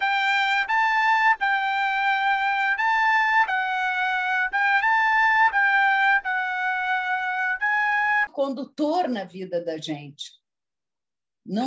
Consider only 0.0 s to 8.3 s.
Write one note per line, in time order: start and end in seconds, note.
0.00 0.67 G5
0.67 1.36 A5
1.39 2.77 G5
2.77 3.46 A5
3.47 4.50 F#5
4.52 4.82 G5
4.82 5.51 A5
5.52 6.21 G5
6.24 7.59 F#5
7.59 8.27 G#5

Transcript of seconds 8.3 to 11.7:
condutor na vida da gente. Não